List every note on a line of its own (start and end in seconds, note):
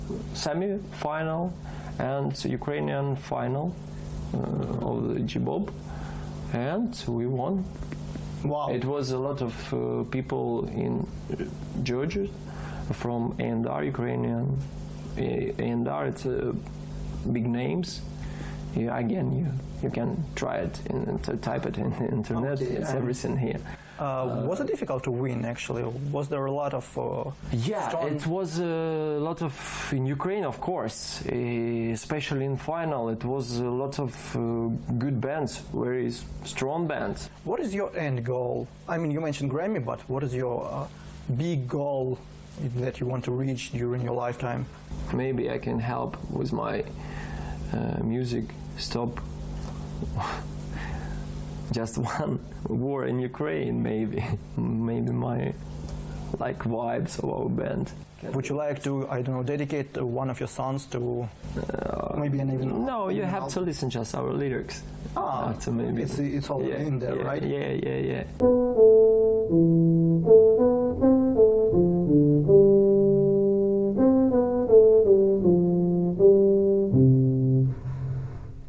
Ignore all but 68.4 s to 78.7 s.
68.40 68.75 B3
68.75 69.48 A3
69.48 70.22 E3
70.25 70.58 A3
70.58 70.95 B3
71.00 71.35 C4
71.35 71.72 A3
71.72 72.06 F3
72.06 72.43 D3
72.47 73.95 G3
73.97 74.31 C4
74.31 74.68 B3
74.68 75.04 A3
75.04 75.41 G3
75.42 76.16 F3
76.18 76.92 G3
76.93 77.67 C3